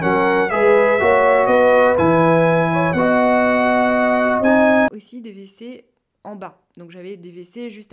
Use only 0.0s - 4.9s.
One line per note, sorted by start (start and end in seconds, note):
0.00 0.51 F#3
0.00 0.49 C#4
0.00 0.50 A#4
0.00 0.49 F#5
0.49 1.00 G#3
0.49 0.99 G#4
0.49 1.01 B4
0.49 1.46 E5
0.99 1.46 A#3
0.99 1.96 F#4
0.99 1.47 C#5
1.46 1.95 B3
1.46 2.69 B4
1.46 1.95 D#5
1.96 2.93 E3
1.96 2.94 E4
1.96 2.93 G#5
2.72 2.97 C#5
2.93 4.40 B3
2.93 4.44 F#4
2.93 4.88 D#5
2.93 4.39 F#5
4.40 4.88 C4
4.40 4.88 D#4
4.40 4.88 G#5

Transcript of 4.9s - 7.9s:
aussi des WC en bas. Donc j'avais des WC juste